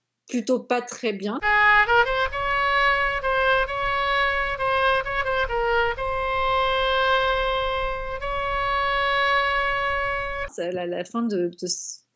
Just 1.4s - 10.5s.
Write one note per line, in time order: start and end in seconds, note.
1.41 1.86 G#4
1.86 2.05 A#4
2.05 2.28 C5
2.32 3.22 C#5
3.22 3.67 C5
3.67 4.58 C#5
4.58 5.03 C5
5.04 5.24 C#5
5.24 5.47 C5
5.48 5.94 A#4
5.97 8.20 C5
8.20 10.47 C#5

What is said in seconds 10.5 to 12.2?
Ça, la, fin de, de ce,